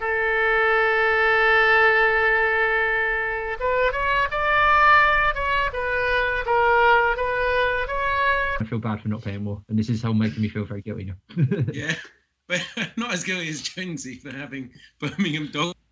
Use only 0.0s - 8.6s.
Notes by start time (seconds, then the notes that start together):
0.00 A4
3.59 B4
3.92 C#5
4.31 D5
5.34 C#5
5.73 B4
6.45 A#4
7.16 B4
7.87 C#5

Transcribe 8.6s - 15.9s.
I feel bad for not paying more. And this is how making me feel very guilty now. Yeah. But not as guilty as Jonesy for having Birmingham Dog